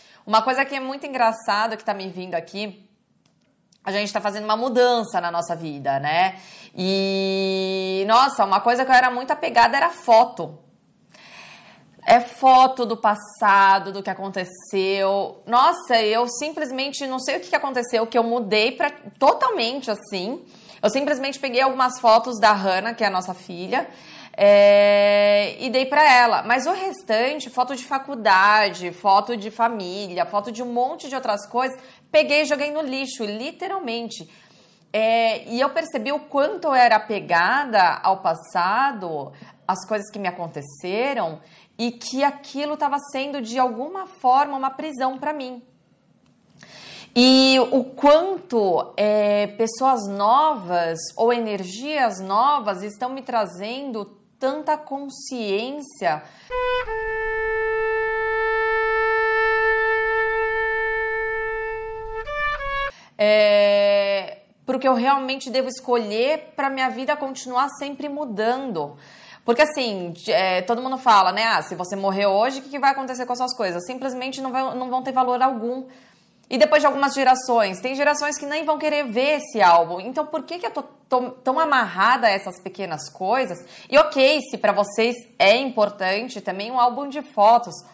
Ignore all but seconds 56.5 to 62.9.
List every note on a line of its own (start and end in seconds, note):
56.50 56.84 B4
56.86 62.25 A4
62.25 62.58 D5
62.58 62.90 C#5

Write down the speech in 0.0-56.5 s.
Uma coisa que é muito engraçada que tá me vindo aqui a gente está fazendo uma mudança na nossa vida, né? E nossa, uma coisa que eu era muito apegada era foto é foto do passado, do que aconteceu. Nossa, eu simplesmente não sei o que aconteceu, que eu mudei para totalmente assim. Eu simplesmente peguei algumas fotos da Hannah, que é a nossa filha, é, e dei para ela. Mas o restante, foto de faculdade, foto de família, foto de um monte de outras coisas, peguei e joguei no lixo, literalmente. É, e eu percebi o quanto eu era apegada ao passado, as coisas que me aconteceram, e que aquilo estava sendo de alguma forma uma prisão para mim. E o quanto é, pessoas novas ou energias novas estão me trazendo tanta consciência